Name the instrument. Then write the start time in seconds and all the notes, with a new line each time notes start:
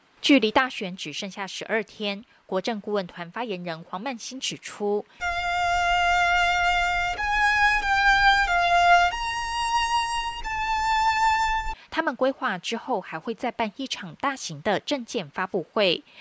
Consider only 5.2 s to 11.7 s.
violin
5.20 F5
7.17 G#5
7.81 G5
8.47 F5
9.11 A#5
10.44 A5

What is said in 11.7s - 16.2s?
他们规划之后还会再办一场大型的政见发布会，